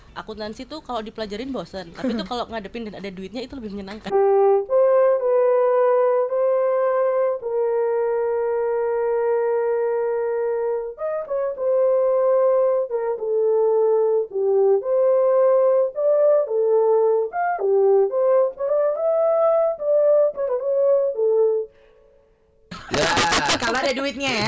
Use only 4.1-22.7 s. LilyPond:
\new Staff \with { instrumentName = "horn" } { \time 4/4 \tempo 4 = 109 g'4 c''4 b'2 | c''2 ais'2~ | ais'1~ | ais'8 dis''8 cis''8 c''2~ c''8 |
ais'8 a'2 g'4 c''8~ | c''4. d''4 a'4. | f''8 g'4 c''8. cis''16 d''8 e''4~ | e''8 d''4 cis''16 b'16 cis''4 a'4 | }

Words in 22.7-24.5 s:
Nah, kalau ada duitnya ya?